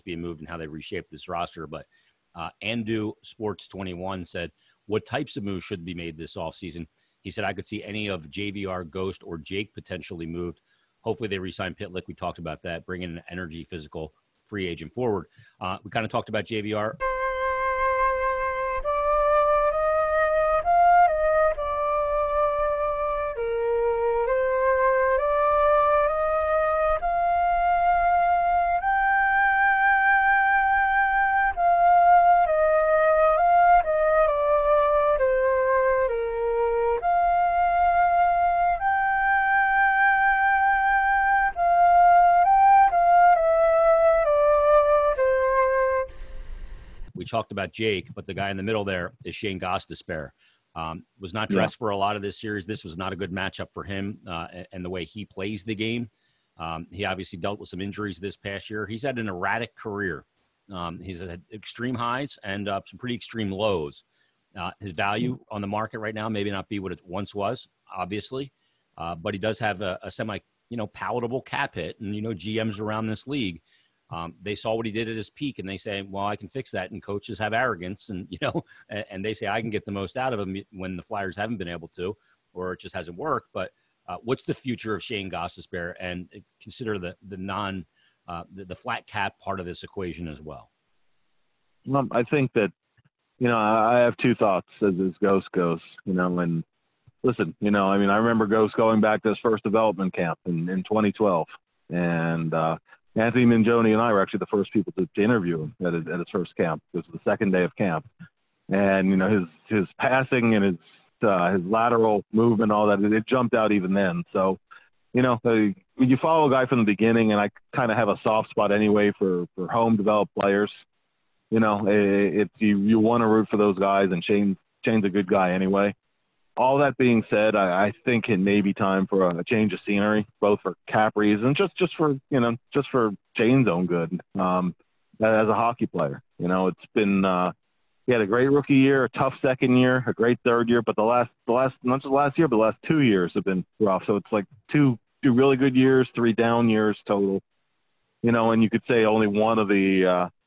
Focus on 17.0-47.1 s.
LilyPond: \new Staff \with { instrumentName = "flute" } { \time 4/4 \tempo 4 = 66 c''2 d''4 dis''4 | f''8 dis''8 d''2 ais'4 | c''4 d''4 dis''4 f''4~ | f''4 g''2. |
f''4 dis''4 f''8 dis''8 d''4 | c''4 ais'4 f''2 | g''2. f''4 | g''8 f''8 e''4 d''4 c''4 | }